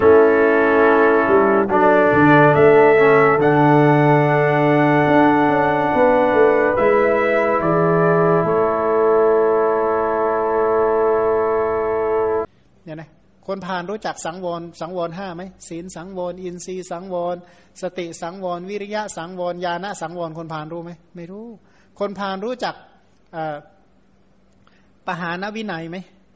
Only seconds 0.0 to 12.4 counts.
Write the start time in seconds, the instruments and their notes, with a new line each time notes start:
0.00 tuba A3, trombone C#4, horn E4, trumpet A4
1.27 tuba G3
1.67 tuba F#3, trombone D4, horn A4, trumpet D5
2.12 tuba D3
2.54 tuba A3, trumpet E5
2.96 trombone C#4
3.37 tuba D3, trombone D4, trumpet F#5
5.07 tuba D4
5.48 tuba C#4
5.93 tuba B3, horn B4
6.33 tuba A3
6.76 tuba G#3, trombone E4, trumpet E5
7.60 tuba E3, horn G#4, trumpet D5
8.44 tuba A3, horn A4, trumpet C#5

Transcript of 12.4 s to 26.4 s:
เนี่ยนะคนพาลรู้จักสังวรสังวรห้าไหมศีลสังวรอินทรีย์สังวรสติสังวรวิริยะสังวรญาณสังวรคนพาลรู้ไหมไม่รู้คนพาลรู้จักปหานวินัยไหม